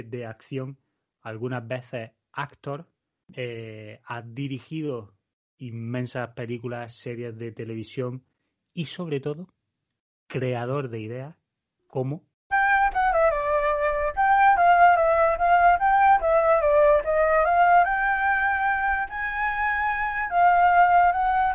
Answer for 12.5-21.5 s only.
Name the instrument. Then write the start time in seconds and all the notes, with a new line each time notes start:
flute
12.50 G5
12.93 F#5
13.13 E5
13.31 D5
14.16 G5
14.56 F5
14.96 E5
15.37 F5
15.79 G5
16.20 E5
16.61 D5
17.04 D#5
17.44 F5
17.84 G5
19.09 G#5
20.30 F5
21.12 F#5